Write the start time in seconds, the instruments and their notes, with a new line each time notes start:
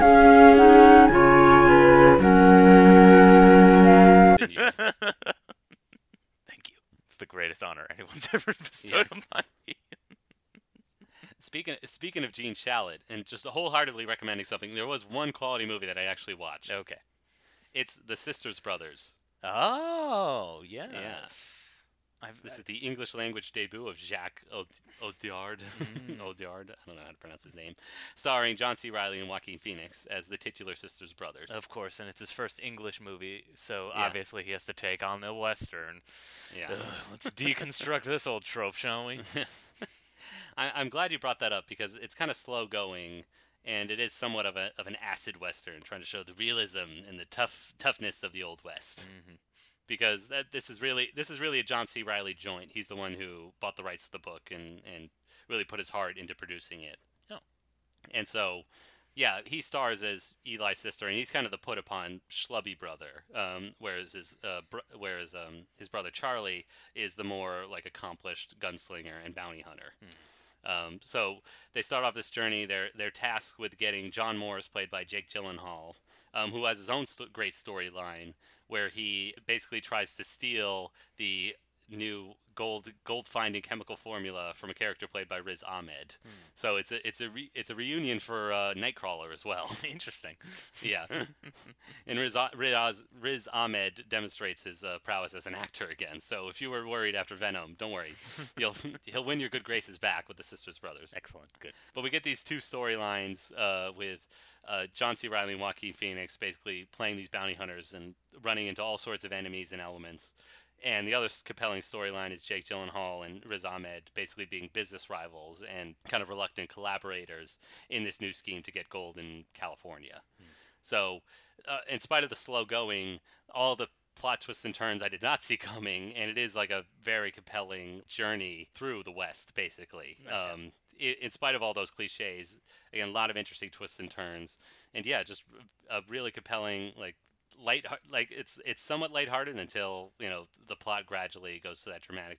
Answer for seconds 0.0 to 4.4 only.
0.00 cello C#4, clarinet C#4, viola G#4, flute F5
0.56 clarinet D#4, flute F#5
1.06 cello C#3, clarinet F4, flute G#5
1.13 viola C#5
1.67 viola B4
2.19 cello F#3, clarinet C#4, viola A#4, flute F#5
3.84 flute F5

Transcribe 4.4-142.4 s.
in you. Thank you. It's the greatest honor anyone's ever bestowed Yes. upon me. Speaking speaking of Gene Shalit, and just wholeheartedly recommending something, there was one quality movie that I actually watched. Okay. It's The Sisters Brothers. Oh, yes. I've, This is the English language debut of Jacques Od- Audiard. Mm. Audiard, I don't know how to pronounce his name. Starring John C. Reilly and Joaquin Phoenix as the titular sisters brothers. of course, and it's his first English movie, so Yeah. obviously he has to take on the Western. yeah. Ugh, let's deconstruct this old trope, shall we? I- I'm glad you brought that up because it's kind of slow going, and it is somewhat of a of an acid western, trying to show the realism and the tough toughness of the old west. Mm-hmm. Because that, this is really this is really a John C. Reilly joint. He's the one who bought the rights to the book and and really put his heart into producing it. Oh. And so, yeah, he stars as Eli Sisters, and he's kind of the put upon schlubby brother. Um, whereas his uh, br- whereas um, his brother Charlie is the more like accomplished gunslinger and bounty hunter. Um, so they start off this journey. They're they're tasked with getting John Morris, played by Jake Gyllenhaal, um, who has his own st- great storyline where he basically tries to steal the new gold gold finding chemical formula from a character played by Riz Ahmed. So it's a it's a re, it's a reunion for uh, Nightcrawler as well. Interesting. yeah, and Riz, Riz Riz Ahmed demonstrates his uh, prowess as an actor again. So if you were worried after Venom, don't worry, he'll he'll win your good graces back with the Sisters Brothers. Excellent. Good. But we get these two storylines uh, with uh, John C. Reilly and Joaquin Phoenix basically playing these bounty hunters and running into all sorts of enemies and elements. And the other compelling storyline is Jake Gyllenhaal and Riz Ahmed basically being business rivals and kind of reluctant collaborators in this new scheme to get gold in California. So, uh, in spite of the slow going, all the plot twists and turns I did not see coming, and it is like a very compelling journey through the West, basically. Um, in spite of all those cliches, again, a lot of interesting twists and turns, and yeah, just a really compelling like light like it's it's somewhat lighthearted until you know the plot gradually goes to that dramatic